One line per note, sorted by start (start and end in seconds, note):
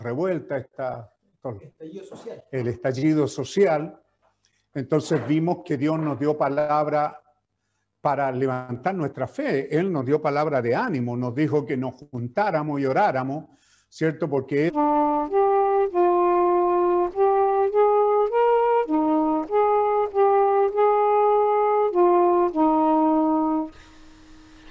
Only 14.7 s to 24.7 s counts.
14.70 15.28 D4
15.28 15.88 G4
15.89 17.09 F4
17.12 17.69 G4
17.69 18.28 G#4
18.28 18.85 A#4
18.85 19.45 D#4
19.48 20.08 G#4
20.11 20.71 G4
20.72 21.90 G#4
21.90 22.50 F4
22.51 23.71 D#4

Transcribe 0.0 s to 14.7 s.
revuelta, esta, estallido social. el estallido social, entonces vimos que Dios nos dio palabra para levantar nuestra fe. Él nos dio palabra de ánimo, nos dijo que nos juntáramos y oráramos, ¿cierto? Porque